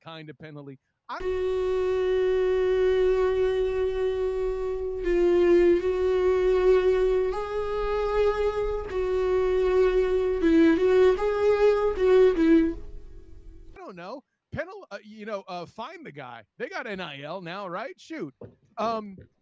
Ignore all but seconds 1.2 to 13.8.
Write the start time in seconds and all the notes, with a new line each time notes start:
1.20 F#4
5.04 F4
5.80 F#4
7.32 G#4
8.90 F#4
10.41 E4
10.77 F#4
11.17 G#4
11.96 F#4
12.35 E4